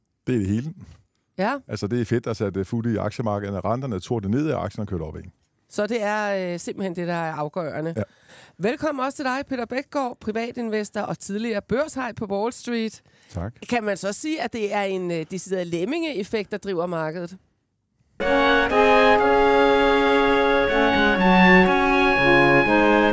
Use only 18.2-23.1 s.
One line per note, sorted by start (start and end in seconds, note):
18.20 18.70 A#3
18.20 18.71 C#4
18.20 18.69 C#5
18.20 18.70 F#5
18.69 19.18 C4
18.69 20.69 G#4
18.69 19.19 D#5
18.69 19.19 G#5
19.18 20.67 C#4
19.18 22.67 C#5
19.18 20.68 F5
20.68 20.93 A3
20.68 21.17 C#4
20.68 21.18 F#5
20.95 21.17 G#3
21.17 21.66 F#3
21.17 22.17 F#4
21.17 21.67 A5
21.67 22.16 C#4
21.67 23.13 G#5
22.17 22.65 C#3
22.17 22.64 F4
22.64 23.13 G#3
22.64 23.13 D#4
22.64 23.13 C5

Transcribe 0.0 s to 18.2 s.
Det er det hele. Ja, Altså, det er fedt at sætte fod i aktiemarkedet. Renterne tog det ned, og aktierne kørte op igen. så det er øh, simpelthen det, der er afgørende. Ja. Velkommen også til dig, Peter Bækgaard, privatinvestor og tidligere børshej på Wall Street. Tak. Kan man så sige, at det er en øh, decideret lemming-effekt, der driver markedet?